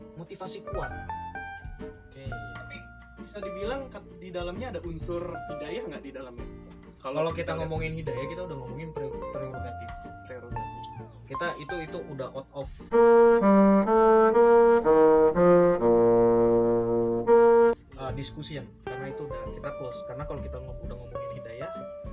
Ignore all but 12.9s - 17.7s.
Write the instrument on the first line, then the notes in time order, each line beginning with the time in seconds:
bassoon
12.92 A#3
13.40 G3
13.85 A3
14.32 A#3
14.83 D#3
15.34 F3
15.78 A#2
17.25 A#3